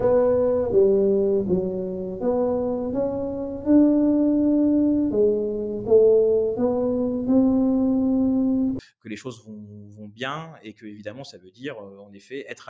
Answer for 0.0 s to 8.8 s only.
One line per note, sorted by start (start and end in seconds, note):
0.00 0.72 B3
0.72 1.45 G3
1.48 2.21 F#3
2.21 2.93 B3
2.93 3.65 C#4
3.65 5.11 D4
5.11 5.84 G#3
5.86 6.57 A3
6.57 7.27 B3
7.27 8.73 C4